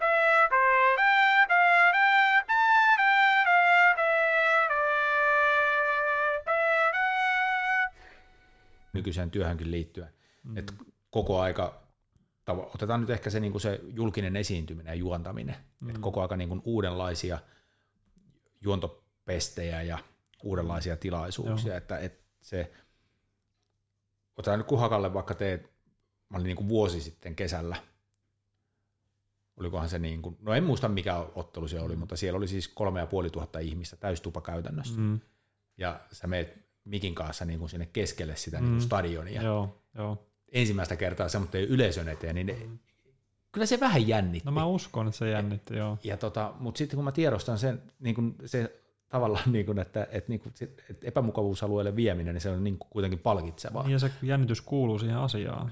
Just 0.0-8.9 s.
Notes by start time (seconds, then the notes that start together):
0.00 E5
0.50 C5
0.97 G5
1.49 F5
1.93 G5
2.48 A5
2.97 G5
3.45 F5
3.96 E5
4.69 D5
6.46 E5
6.92 F#5